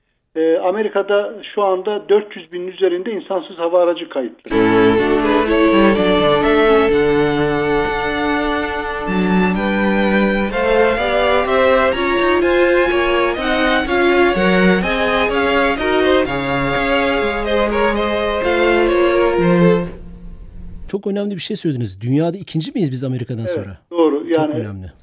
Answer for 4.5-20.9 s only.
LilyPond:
<<
  \new Staff \with { instrumentName = "violin" } { \time 4/4 \tempo 4 = 125 a'4. b'8 cis''4 d''4 | e''4 fis''2.~ | fis''4. a''4 g''4.~ | g''8 f''2 e''4 ais''8~ |
ais''8 gis''2 fis''4 f''8~ | f''8 fis''4 gis''4 f''4 dis''8~ | dis''8 f''2~ f''8 dis''8 cis''8 | dis''4 f''4 cis''4 c''4 | }
  \new Staff \with { instrumentName = "violin" } { \time 4/4 e'4 fis'8 gis'8 a'2~ | a'1~ | a'2~ a'8 b'4.~ | b'8 c''4 d''4 c''4 cis''8~ |
cis''8 c''4 cis''4 dis''4 cis''8~ | cis''4. dis''4 cis''4 ais'8 | c''8 cis''2~ cis''8 c''8 ais'8 | c''2~ c''8 ais'4 a'8 | }
  \new Staff \with { instrumentName = "viola" } { \time 4/4 cis'4 d'4 e'4 d'4~ | d'8 cis'8 d'2.~ | d'1~ | d'8 a'4 g'2 f'8~ |
f'2~ f'8 dis'4 f'8~ | f'8 ais'4 gis'2 fis'8~ | fis'8 gis'2.~ gis'8~ | gis'4 f'2. | }
  \new Staff \with { instrumentName = "cello" } { \time 4/4 a,4 a4. g8 fis8 d8 | a4 d2 d'4~ | d'4. fis4 g4.~ | g8 a4 b4 c'4 cis'8 |
dis'8 f'4 ais4 c'4 cis'8~ | cis'8 fis4 c'4 cis'4 dis'8~ | dis'8 cis4 cis'4 gis4.~ | gis4 a4 ais4 f4 | }
>>